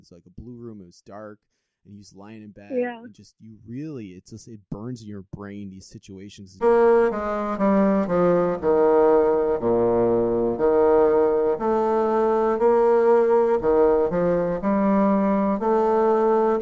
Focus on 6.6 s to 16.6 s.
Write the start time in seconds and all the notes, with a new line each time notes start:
6.60 A#3
7.10 G#3
7.58 G3
8.07 F3
8.61 D#3
9.60 A#2
10.57 D#3
11.59 A3
12.59 A#3
13.60 D#3
14.10 F3
14.61 G3
15.60 A3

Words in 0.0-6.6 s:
It's like a blue room. It was dark, and he's lying in bed. Yeah. And just you really, it's just it burns in your brain these situations.